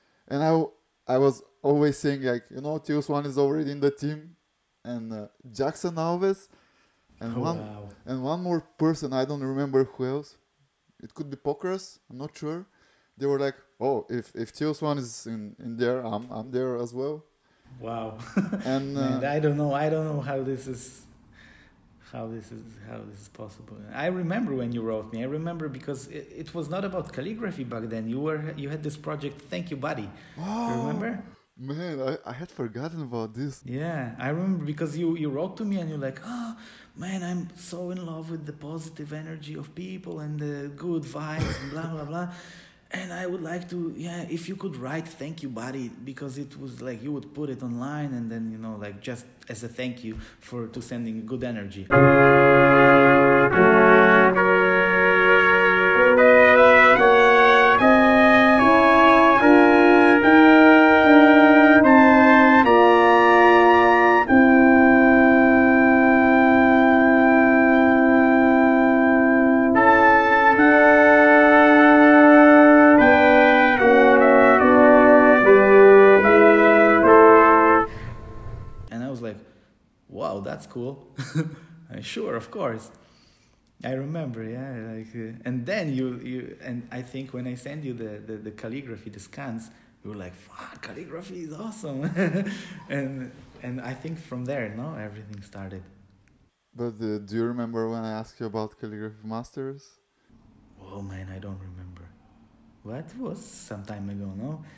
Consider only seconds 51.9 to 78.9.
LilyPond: <<
  \new Staff \with { instrumentName = "trumpet" } { \time 4/4 \tempo 4 = 74 gis'2 fis'4 cis''4~ | cis''4~ cis''16 dis''8 e''8 fis''4 gis''8.~ | gis''2~ gis''16 g''4.~ g''16~ | g''16 a''4 ais''2 g''8.~ |
g''1~ | g''2 a''4 fis''4~ | fis''2 g''4 fis''8 e''8 | d''2 e''4 c''4 | }
  \new Staff \with { instrumentName = "trumpet" } { \time 4/4 f'2 cis'4 ais'4~ | ais'4~ ais'16 b'4 cis''4 dis''8.~ | dis''16 cis''4 ais'2~ ais'8.~ | ais'16 c''4 d''2 c''8.~ |
c''1~ | c''2 a'2~ | a'2 b'4 fis'4~ | fis'4 b'2 a'4 | }
  \new Staff \with { instrumentName = "horn" } { \time 4/4 cis'2 a4 fis'4~ | fis'1~ | fis'16 e'4 f'4 dis'4.~ dis'16~ | dis'4~ dis'16 f'2 e'8.~ |
e'1~ | e'2. d'4~ | d'2. cis'4 | d'4 g'4 e'2 | }
  \new Staff \with { instrumentName = "tuba" } { \time 4/4 cis2 fis2~ | fis4 b4~ b16 ais4 c'8.~ | c'16 cis'4 d'4 dis'4 d'8.~ | d'16 c'4 ais2 c'8.~ |
c'1~ | c'2 cis'4 d'4~ | d'2 b4 ais4 | b4 g4 gis4 a4 | }
>>